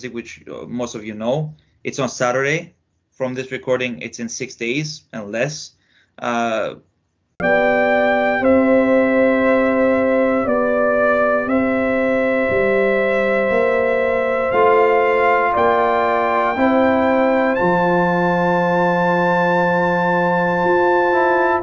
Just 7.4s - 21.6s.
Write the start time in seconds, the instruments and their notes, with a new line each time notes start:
7.40 tuba B3, trombone G4, horn D5, trumpet G5
8.40 tuba C4, horn C5, trumpet E5
10.44 tuba B3, horn D5, trumpet D5
11.46 tuba C4, horn C5, trumpet E5
12.50 tuba G3
13.49 tuba A#3
14.51 tuba A3, trombone F4, trumpet F5
15.52 tuba A#3, horn D5, trumpet G5
16.56 tuba C4, trombone E4, horn C5
17.54 trombone F4, trumpet A5
17.61 tuba F3
20.64 tuba F4
21.12 trombone E4